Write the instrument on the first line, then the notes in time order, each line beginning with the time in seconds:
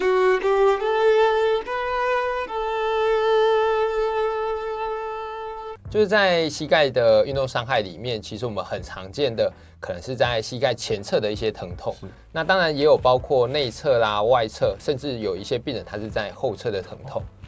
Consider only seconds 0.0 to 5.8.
violin
0.00 F#4
0.41 G4
0.80 A4
1.66 B4
2.47 A4